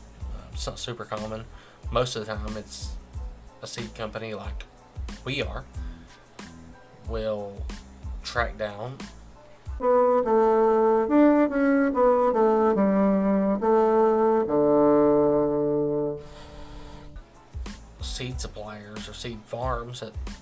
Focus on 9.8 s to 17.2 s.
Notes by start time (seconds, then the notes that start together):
9.80 B3
10.24 A3
11.08 D4
11.49 C#4
11.94 B3
12.32 A3
12.74 G3
13.60 A3
14.47 D3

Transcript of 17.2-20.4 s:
seed suppliers or seed farms that